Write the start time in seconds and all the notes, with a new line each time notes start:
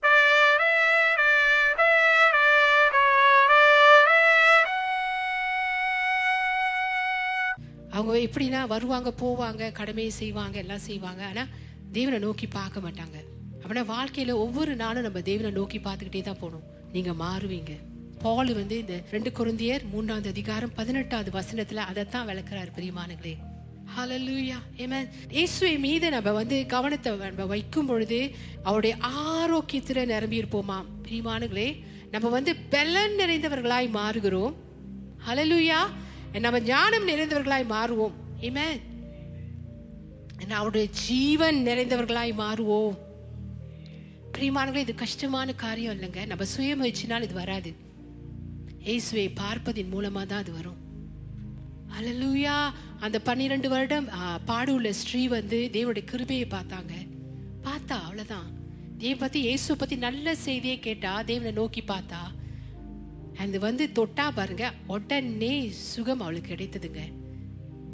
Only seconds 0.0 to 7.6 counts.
0.02 D5
0.58 E5
1.17 D5
1.77 E5
2.32 D5
2.92 C#5
3.48 D5
4.06 E5
4.65 F#5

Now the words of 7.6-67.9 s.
அவங்க எப்படின்னா வருவாங்க போவாங்க கடமையை செய்வாங்க எல்லாம் செய்வாங்க. ஆனா தேவனை நோக்கி பார்க்க மாட்டாங்க. அப்படின்னா வாழ்க்கையில ஒவ்வொரு நாளும் நம்ம தேவனை நோக்கி பார்த்துக்கிட்டே தான் போகணும். நீங்க மாறுவீங்க. பால் வந்து இந்த ரெண்டு குருந்தியர் மூன்றாவது அதிகாரம் பதினெட்டாவது வசனத்துல அதைத்தான் விளக்குறாரு பிரியமானங்களே ஹலலூயா amen. இயேசுவை மீது நம்ம வந்து கவனத்தை நம்ம வைக்கும் பொழுது அவருடைய ஆரோக்கியத்துல நிரம்பி இருப்போமா? பிரியமானங்களே நம்ம வந்து பலன் நிறைந்தவர்களாய் மாறுகிறோம். ஹலலூயா நம்ம ஞானம் நிறைந்தவர்களாய் மாறுவோம். Amen. அவருடைய ஜீவன் நிறைந்தவர்களாய் மாறுவோம். பிரியமானங்களே இது கஷ்டமான காரியம் இல்லைங்க நம்ம சுய முயற்சினால் இது வராது. இயேசுவை பார்ப்பதின் மூலமா தான் அது வரும். அலலூயா அந்த பன்னிரெண்டு வருடம் பாடு உள்ள ஸ்ரீ வந்து தேவனுடைய கிருபையை பார்த்தாங்க. பார்த்தா அவ்வளோதான் தேவ பத்தி இயேசுவை பத்தி நல்ல செய்தியை கேட்டா தேவனை நோக்கி பார்த்தா அது வந்து தொட்டா பாருங்க உடனே சுகம் அவளுக்கு கிடைத்ததுங்க.